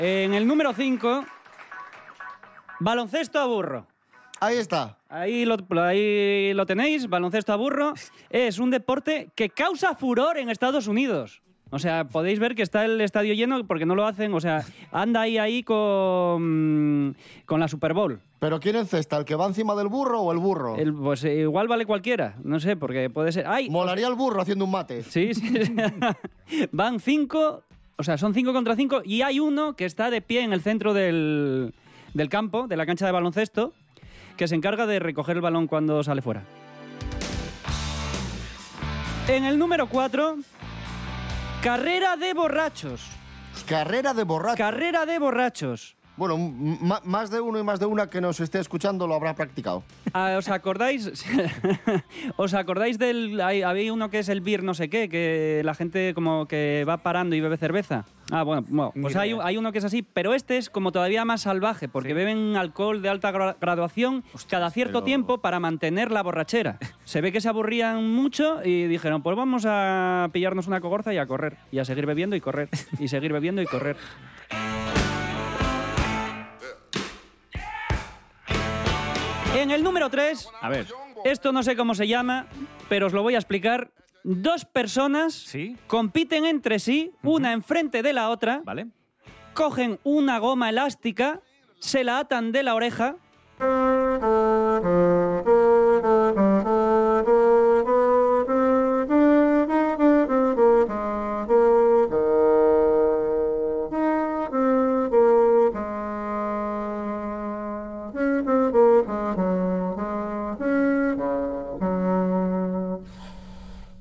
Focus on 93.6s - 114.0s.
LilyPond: \new Staff \with { instrumentName = "bassoon" } { \time 4/4 \tempo 4 = 99 c'4 a4 f4 ais4 | a8 g8 a4 ais4 b4 | c'4 d'4 dis'8 d'8 c'8 ais8 | gis4 ais4 dis2~ |
dis4 dis'4 c'4 ais4 | gis1 | cis'8 c'8 ais8 gis8 fis4 gis4 | cis'4 cis4 fis2 | }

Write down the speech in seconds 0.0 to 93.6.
En el número 5, baloncesto a burro. Ahí está. Ahí lo, ahí lo tenéis, baloncesto a burro. Es un deporte que causa furor en Estados Unidos. O sea, podéis ver que está el estadio lleno porque no lo hacen. O sea, anda ahí ahí con, con la Super Bowl. ¿Pero quién encesta? ¿El que va encima del burro o el burro? El- pues eh, igual vale cualquiera. No sé, porque puede ser. ¡Ay! Molaría el burro haciendo un mate. Sí, sí. Van cinco, o sea, son cinco contra cinco y hay uno que está de pie en el centro del, del campo, de la cancha de baloncesto, que se encarga de recoger el balón cuando sale fuera. En el número cuatro, carrera de borrachos. Carrera de borrachos. Carrera de borrachos. Bueno, más de uno y más de una que nos esté escuchando lo habrá practicado. Ah, ¿Os acordáis? ¿Os acordáis del. Hay, había uno que es el beer no sé qué, que la gente como que va parando y bebe cerveza. Ah, bueno, bueno, pues hay, hay uno que es así, pero este es como todavía más salvaje, porque beben alcohol de alta gra- graduación cada cierto pero- tiempo para mantener la borrachera. Se ve que se aburrían mucho y dijeron, pues vamos a pillarnos una cogorza y a correr. Y a seguir bebiendo y correr. Y seguir bebiendo y correr. En el número 3, A ver. esto no sé cómo se llama, pero os lo voy a explicar. Dos personas compiten entre sí, una enfrente de la otra. Vale. Cogen una goma elástica, se la atan de la oreja,